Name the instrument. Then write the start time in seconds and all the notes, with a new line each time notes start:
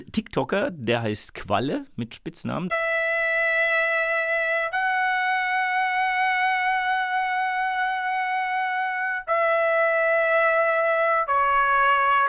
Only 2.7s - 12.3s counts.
trumpet
2.70 E5
4.71 F#5
9.27 E5
11.27 C#5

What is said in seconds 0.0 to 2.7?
TikToker, der heißt Qualle mit Spitznamen.